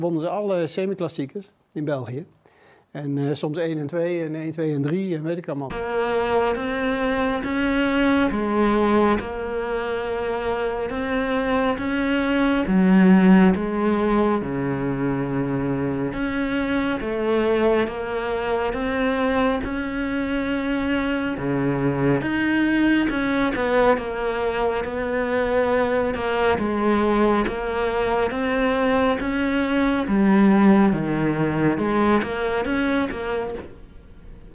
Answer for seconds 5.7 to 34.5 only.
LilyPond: \new Staff \with { instrumentName = "cello" } { \time 4/4 \tempo 4 = 69 ais4 c'4 cis'4 gis4 | ais2 c'4 cis'4 | fis4 gis4 cis2 | cis'4 a4 ais4 c'4 |
cis'2 cis4 dis'4 | cis'8 b8 ais4 b4. ais8 | gis4 ais4 c'4 cis'4 | g4 dis4 gis8 ais8 cis'8 ais8 | }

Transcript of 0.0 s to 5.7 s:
Wonnen ze alle semi-klassiekers in België. En uh, soms 1 en 2 en 1, 2 en 3 en weet ik allemaal